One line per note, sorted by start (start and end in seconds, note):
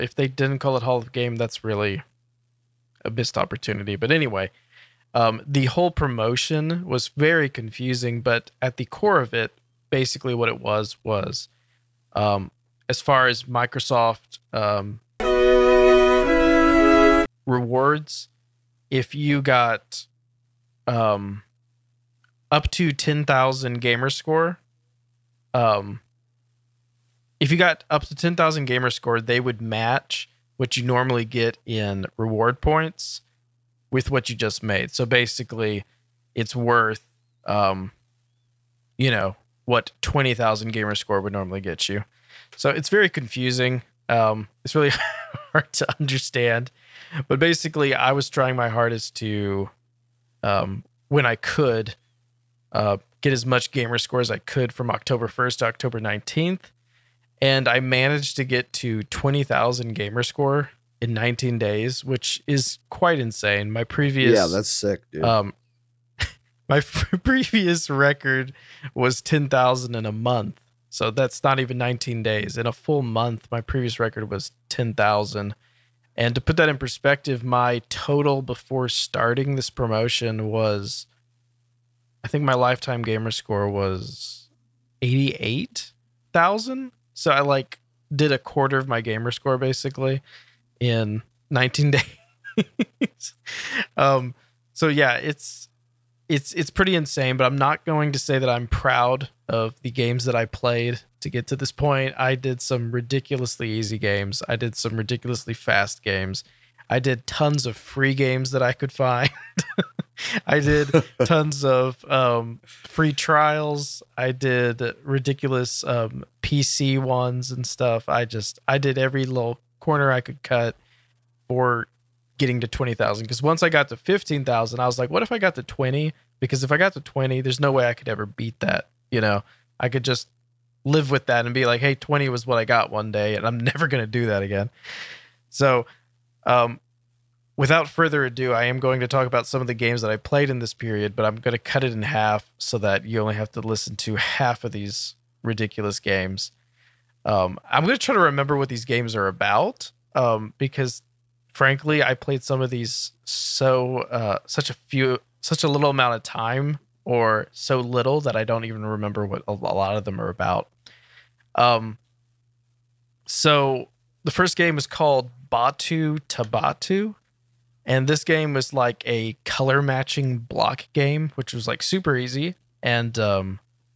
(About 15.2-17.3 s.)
15.20 16.21 B3
15.20 16.24 F#4
15.20 16.73 B4
15.20 16.25 D#5
16.21 17.23 C#4
16.21 17.26 E4
16.21 17.26 E5
16.77 17.26 G#4